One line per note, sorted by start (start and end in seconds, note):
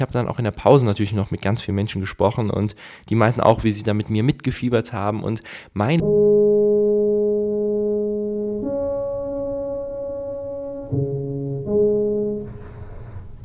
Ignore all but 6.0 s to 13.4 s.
6.00 8.62 G#3
8.62 10.90 C#4
10.91 11.65 C#3
11.65 12.41 G#3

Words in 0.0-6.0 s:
habe dann auch in der Pause natürlich noch mit ganz vielen Menschen gesprochen. Und die meinten auch, wie sie da mit mir mitgefiebert haben. Und mein